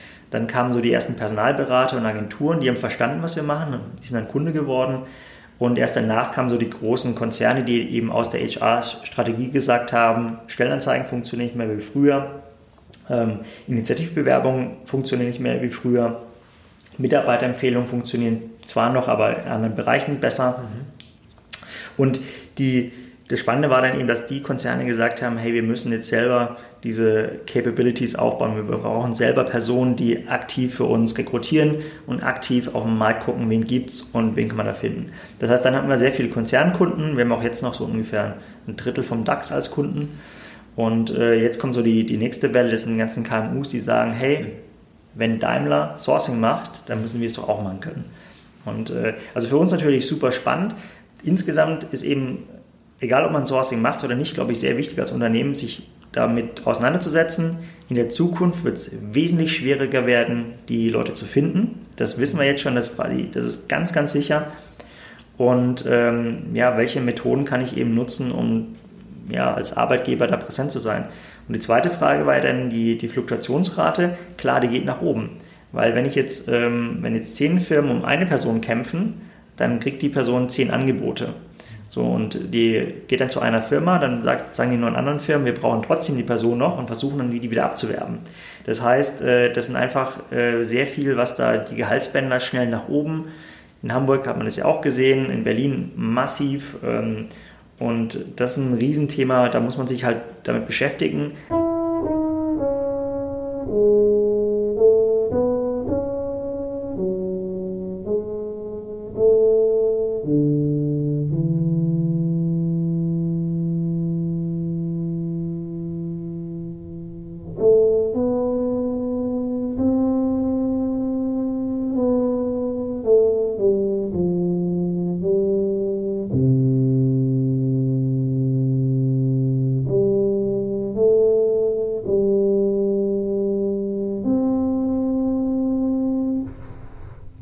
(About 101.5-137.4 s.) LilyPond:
\new Staff \with { instrumentName = "tuba" } { \time 4/4 \tempo 4 = 55 e'8 dis'8 cis'4 gis4 a8 b8 | cis'4 fis4 gis4 a4 | d4 e2.~ | e2~ e8. a8 b8.~ |
b8. c'2 b4 a16~ | a16 g8 f4 g4 c4~ c16~ | c2 g4 a4 | g2 c'2 | }